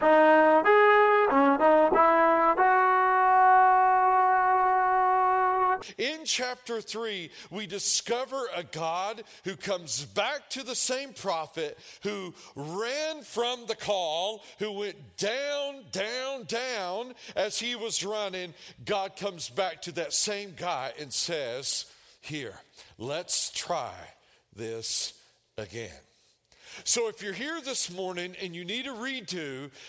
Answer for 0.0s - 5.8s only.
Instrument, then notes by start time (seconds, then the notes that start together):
trombone
0.01 D#4
0.64 G#4
1.30 C#4
1.59 D#4
1.94 E4
2.57 F#4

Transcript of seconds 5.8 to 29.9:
In chapter 3, we discover a God who comes back to the same prophet who ran from the call, who went down, down, down as he was running. God comes back to that same guy and says, Here Let's try this again. So, if you're here this morning and you need a redo,